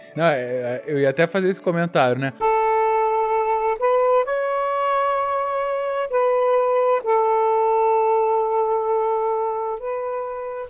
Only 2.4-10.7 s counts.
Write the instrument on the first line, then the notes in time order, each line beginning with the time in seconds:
saxophone
2.40 A4
3.78 B4
4.25 C#5
6.09 B4
7.03 A4
9.79 B4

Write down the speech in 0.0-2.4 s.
Não, é, é, eu ia até fazer esse comentário, né?